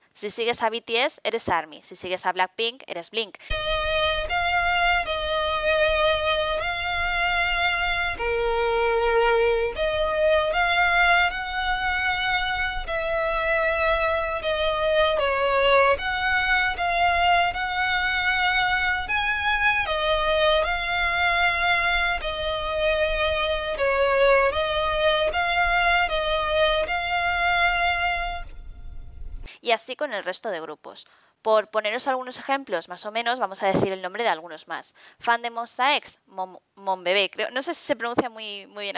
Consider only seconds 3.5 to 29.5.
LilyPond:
\new Staff \with { instrumentName = "violin" } { \time 4/4 \tempo 4 = 77 dis''4 f''4 dis''2 | f''2 ais'2 | dis''4 f''4 fis''2 | e''2 dis''4 cis''4 |
fis''4 f''4 fis''2 | gis''4 dis''4 f''2 | dis''2 cis''4 dis''4 | f''4 dis''4 f''2 | }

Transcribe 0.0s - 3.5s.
Si sigues a BTS, eres ARMY. Si sigues a Blackpink, eres Blink.